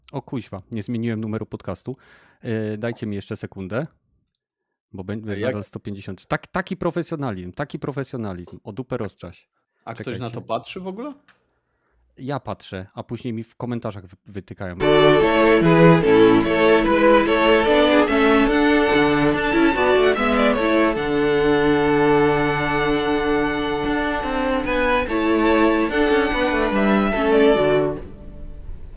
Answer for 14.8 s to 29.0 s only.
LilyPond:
<<
  \new Staff \with { instrumentName = "violin" } { \time 4/4 \tempo 4 = 146 d''4 cis''4 b'4 a'4 | cis''4 b'4 cis''4 d''4 | e''4 fis''2 a''4~ | a''8. fis''16 e''8 d''8 cis''4 fis''4~ |
fis''1~ | fis''1 | gis''4 a''2 fis''4~ | fis''4 e''4. d''4. | }
  \new Staff \with { instrumentName = "violin" } { \time 4/4 a'2 gis'4 e'4 | a'4 b'4 a'4. gis'8 | a'1 | d''4 e''4 a'2~ |
a'1~ | a'1 | b'4 cis''2 a'4 | b'2 a'2 | }
  \new Staff \with { instrumentName = "viola" } { \time 4/4 fis'4 e'2 cis'4 | e'2. d'4 | cis'4 d'2~ d'8 e'8 | fis'4 b4 e'4 d'4~ |
d'1~ | d'1~ | d'4 e'2 d'4~ | d'2 cis'4 fis'4 | }
  \new Staff \with { instrumentName = "cello" } { \time 4/4 d4 a4 e4 a,4 | a4 gis4 a4 b4 | a4 d'4 d4 d'8 cis'8 | b8 a8 gis4 a4 d4~ |
d1~ | d2 d'4 c'4 | b4 a2 d'8 cis'8 | b8 a8 g4 a4 d4 | }
>>